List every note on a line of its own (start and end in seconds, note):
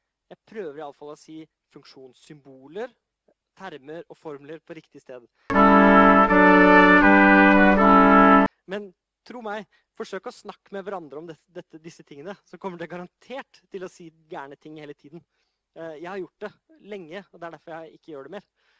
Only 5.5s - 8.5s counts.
5.50 6.27 G3
5.50 6.24 C#4
5.50 6.27 E4
5.50 6.28 A4
6.27 7.02 F#3
6.27 7.77 D4
6.27 7.00 A4
6.27 7.02 D5
7.00 8.46 G3
7.00 7.55 G4
7.00 7.76 B4
7.55 7.73 F#4
7.76 8.46 C#4
7.76 8.46 E4
7.76 8.46 A4